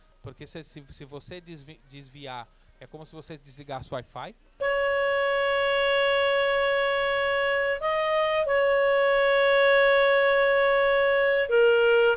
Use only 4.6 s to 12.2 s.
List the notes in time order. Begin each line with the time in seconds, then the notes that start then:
4.60 C#5
7.80 D#5
8.45 C#5
11.49 A#4